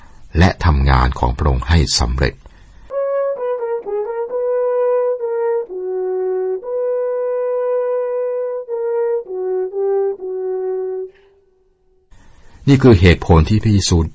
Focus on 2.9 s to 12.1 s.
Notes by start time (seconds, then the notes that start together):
2.90 C#5
3.36 B4
3.59 A#4
3.86 G#4
4.05 A#4
4.30 B4
5.19 A#4
5.69 F#4
6.62 B4
8.68 A#4
9.25 F#4
9.71 G4
10.18 F#4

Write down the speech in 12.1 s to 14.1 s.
นี่คือเหตุผลที่พระเยซู